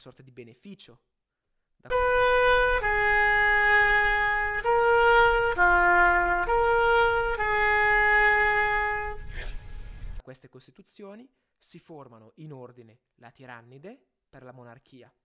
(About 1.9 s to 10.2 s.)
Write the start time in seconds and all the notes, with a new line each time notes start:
1.90 B4
2.81 G#4
4.64 A#4
5.56 F4
6.47 A#4
7.38 G#4